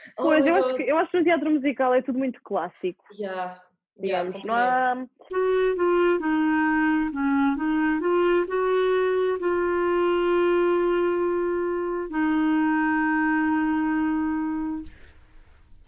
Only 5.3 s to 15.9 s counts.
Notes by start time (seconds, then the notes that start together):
5.30 F#4
5.75 F4
6.19 D#4
7.11 C#4
7.56 D#4
8.00 F4
8.47 F#4
9.39 F4
12.09 D#4